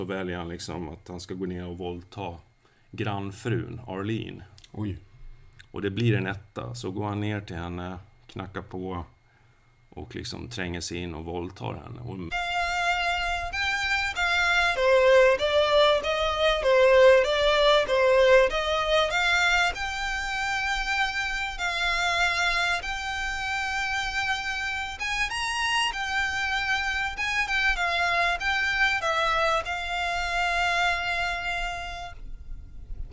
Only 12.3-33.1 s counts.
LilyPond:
\new Staff \with { instrumentName = "violin" } { \time 4/4 \tempo 4 = 97 f''2 g''4 f''4 | c''4 d''4 dis''4 c''4 | d''4 c''4 dis''4 f''4 | g''2. f''4~ |
f''4 g''2.~ | g''8 gis''8 ais''4 g''2 | gis''8 g''8 f''4 g''4 e''4 | f''1 | }